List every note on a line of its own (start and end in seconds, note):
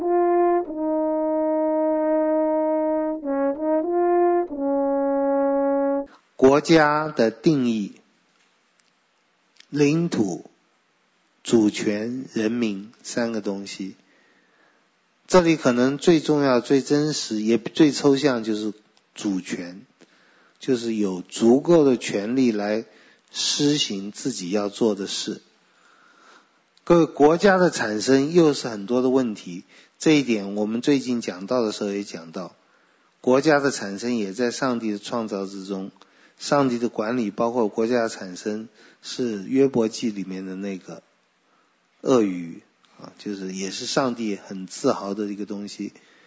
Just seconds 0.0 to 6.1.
0.00 0.64 F4
0.67 3.22 D#4
3.22 3.54 C#4
3.54 3.82 D#4
3.82 4.46 F4
4.50 6.06 C#4